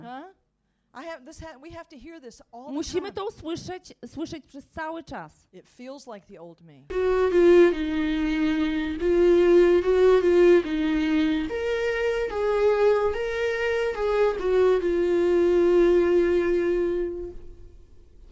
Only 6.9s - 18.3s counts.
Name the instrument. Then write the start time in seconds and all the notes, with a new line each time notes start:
viola
6.90 F#4
7.31 F4
7.72 D#4
9.00 F4
9.82 F#4
10.21 F4
10.64 D#4
11.49 A#4
12.30 G#4
13.13 A#4
13.95 G#4
14.39 F#4
14.80 F4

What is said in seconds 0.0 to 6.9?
Huh? I have this. Ha- we have to hear this all the Musimy to usłyszeć, słyszeć przez cały czas. It feels like the old me.